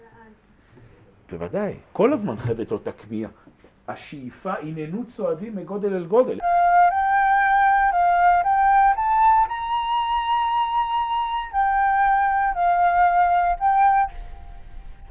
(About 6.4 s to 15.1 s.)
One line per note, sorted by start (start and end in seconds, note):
6.40 6.90 F5
6.90 7.91 G5
7.91 8.43 F5
8.43 8.94 G5
8.95 9.47 A5
9.48 11.51 A#5
11.51 12.54 G5
12.54 13.56 F5
13.59 14.11 G5